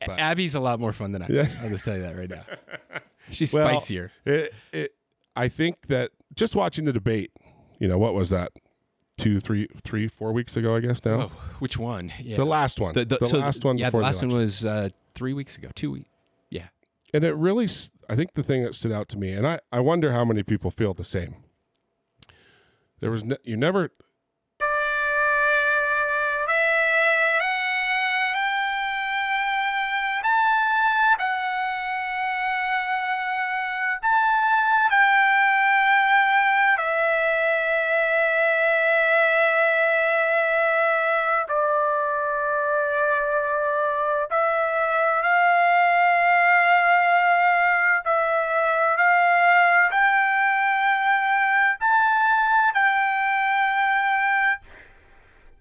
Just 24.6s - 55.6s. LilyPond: \new Staff \with { instrumentName = "trumpet" } { \time 4/4 \tempo 4 = 64 d''2 e''4 fis''4 | g''2 a''4 fis''4~ | fis''2 a''4 g''4~ | g''4 e''2.~ |
e''2 d''2~ | d''4 e''4 f''2~ | f''4 e''4 f''4 g''4~ | g''4 a''4 g''2 | }